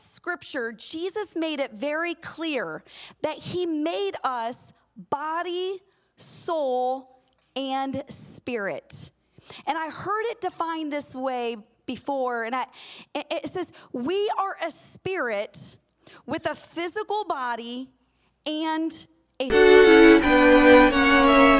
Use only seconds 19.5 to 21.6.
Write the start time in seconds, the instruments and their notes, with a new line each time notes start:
19.50 cello D4, viola F#4, violin A4 F#5
19.84 cello C#4, viola E4
20.21 cello B3, viola D4, violin B4 G5
20.89 cello A#3, viola C#4, violin C#5 F#5
21.27 violin E5